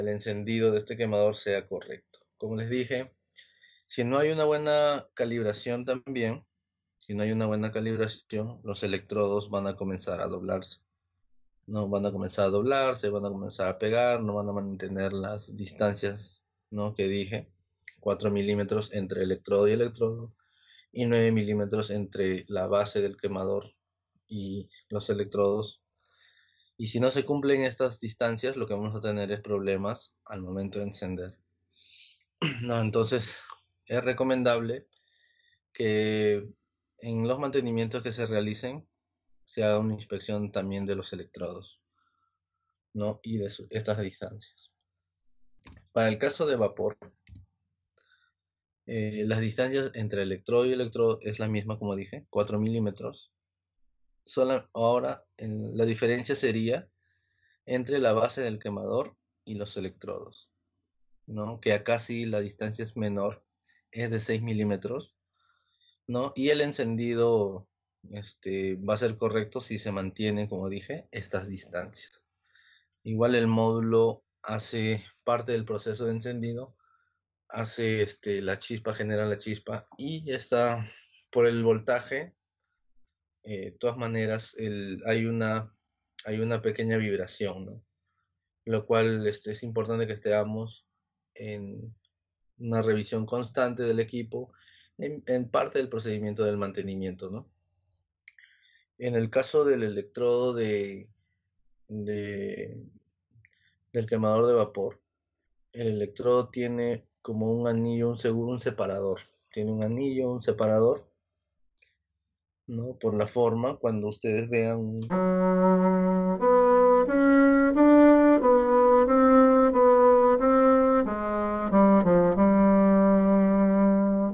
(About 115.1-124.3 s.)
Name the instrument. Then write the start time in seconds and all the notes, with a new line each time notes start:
bassoon
115.10 F#3
116.39 B3
117.07 C#4
117.74 D4
118.40 B3
119.06 C4
119.72 B3
120.38 C4
121.05 G#3
121.70 G3
122.03 F3
122.35 G3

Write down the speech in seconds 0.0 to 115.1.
el encendido de este quemador sea correcto. Como les dije, si no hay una buena calibración también, si no hay una buena calibración, los electrodos van a comenzar a doblarse. No van a comenzar a doblarse, van a comenzar a pegar, no van a mantener las distancias ¿no? que dije. 4 milímetros entre electrodo y electrodo y 9 milímetros entre la base del quemador y los electrodos. Y si no se cumplen estas distancias, lo que vamos a tener es problemas al momento de encender. No, entonces es recomendable que en los mantenimientos que se realicen se haga una inspección también de los electrodos ¿no? y de estas distancias. Para el caso de vapor, eh, las distancias entre electrodo y electrodo es la misma, como dije, 4 milímetros. Solo ahora la diferencia sería entre la base del quemador y los electrodos, ¿no? que acá sí la distancia es menor, es de 6 milímetros, ¿no? y el encendido este, va a ser correcto si se mantiene, como dije, estas distancias. Igual el módulo hace parte del proceso de encendido hace este, la chispa, genera la chispa y está por el voltaje. Eh, de todas maneras, el, hay, una, hay una pequeña vibración, ¿no? lo cual este, es importante que estemos en una revisión constante del equipo en, parte del procedimiento del mantenimiento. ¿no? En el caso del electrodo de, de, del quemador de vapor, el electrodo tiene como un anillo, un seguro, un separador. Tiene un anillo, un separador, ¿no? Por la forma, cuando ustedes vean